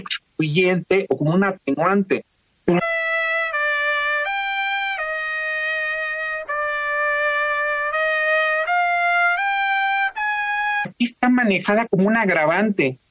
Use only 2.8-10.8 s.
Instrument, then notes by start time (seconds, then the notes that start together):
trumpet
2.80 E5
3.52 D5
4.25 G5
4.98 D#5
6.48 D5
7.92 D#5
8.66 F5
9.37 G5
10.15 G#5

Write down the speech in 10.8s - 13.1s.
aquí está manejada como un agravante,